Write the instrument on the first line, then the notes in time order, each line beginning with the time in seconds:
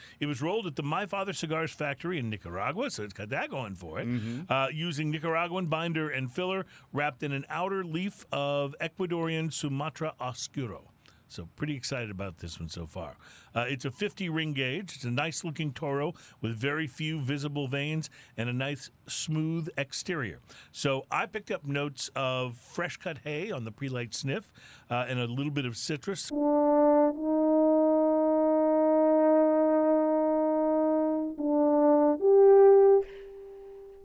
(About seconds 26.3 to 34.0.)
horn
26.30 D4
27.15 D#4
31.37 D4
32.20 G4